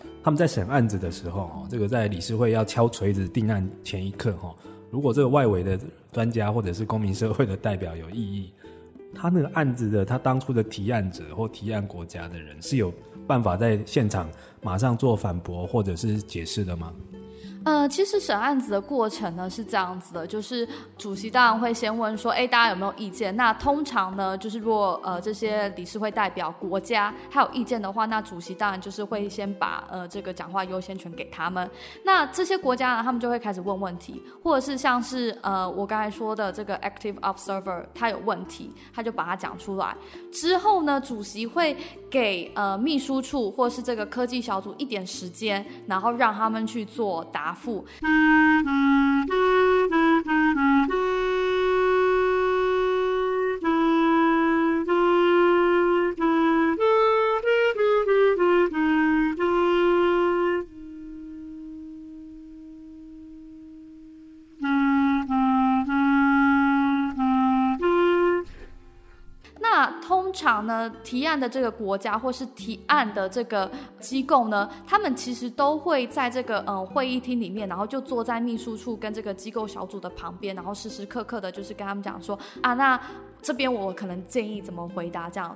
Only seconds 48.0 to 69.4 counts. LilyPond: \new Staff \with { instrumentName = "clarinet" } { \time 4/4 \tempo 4 = 94 dis'4 cis'4 fis'4 e'8 dis'8 | cis'8 fis'2.~ fis'8~ | fis'8. e'2 f'4~ f'16~ | f'8. e'4 a'4 ais'8 gis'8 g'16~ |
g'16 f'8 dis'4 f'2 dis'16~ | dis'1~ | dis'2 cis'4 c'4 | cis'2 c'4 f'4 | }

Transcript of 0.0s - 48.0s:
他们在审案子的时候哦，这个在理事会要敲锤子定案前一刻哈，如果这个外围的专家或者是公民社会的代表有异议，他那个案子的他当初的提案者或提案国家的人是有。办法在现场马上做反驳或者是解释的吗？呃，其实审案子的过程呢是这样子的，就是主席当然会先问说，哎，大家有没有意见？那通常呢，就是如果呃这些理事会代表国家还有意见的话，那主席当然就是会先把呃这个讲话优先权给他们。那这些国家呢，他们就会开始问问题，或者是像是呃我刚才说的这个 active observer，他有问题，他就把它讲出来。之后呢，主席会给呃秘书处或是这个科技小组一点时间，然后让他们去做答复。